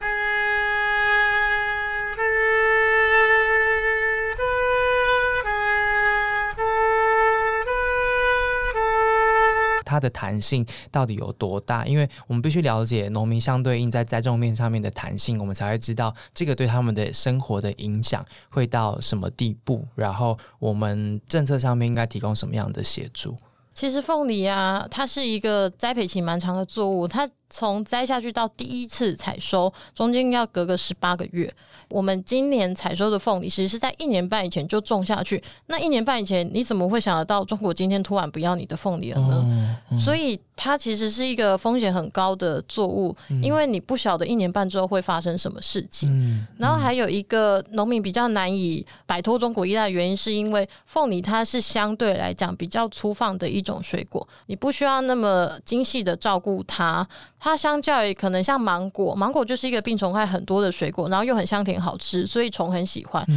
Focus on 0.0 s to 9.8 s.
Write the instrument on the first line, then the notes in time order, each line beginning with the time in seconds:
oboe
0.00 G#4
2.17 A4
4.38 B4
5.43 G#4
6.57 A4
7.66 B4
8.74 A4